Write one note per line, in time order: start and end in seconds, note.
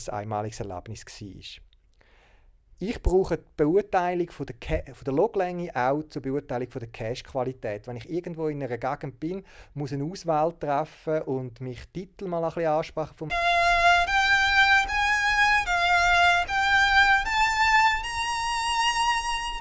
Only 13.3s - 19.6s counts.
13.30 14.06 F5
14.06 14.85 G5
14.88 15.65 G#5
15.65 16.44 F5
16.48 17.25 G5
17.25 18.03 A5
18.03 19.60 A#5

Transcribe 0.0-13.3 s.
einmaliges Erlebnis war. Ich brauche die Beurteilung von der, von der Loglänge auch zur Beurteilung von der Cache-Qualität. Wenn ich irgendwo in einer Gegend bin, muss eine Auswahl treffen und mich Titel mal ein bisschen ansprechen von